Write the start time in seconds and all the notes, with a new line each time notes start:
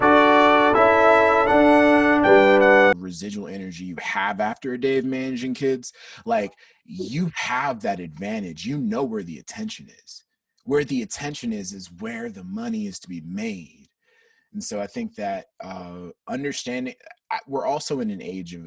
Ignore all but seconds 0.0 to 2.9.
0.00 D4 F#4 A4 D5
0.74 C#4 E4 E5
1.46 D4 F#5
2.23 G3 B4 G5
2.60 F#5